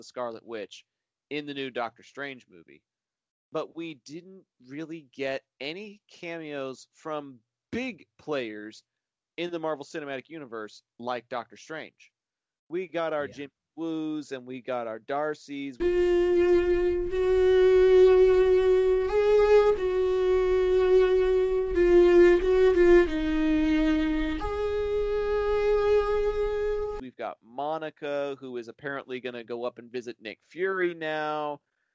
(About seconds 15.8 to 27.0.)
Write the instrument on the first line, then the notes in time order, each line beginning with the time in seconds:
viola
15.80 F4
17.10 F#4
19.08 G#4
19.77 F#4
21.74 F4
22.41 F#4
22.74 F4
23.07 D#4
24.39 G#4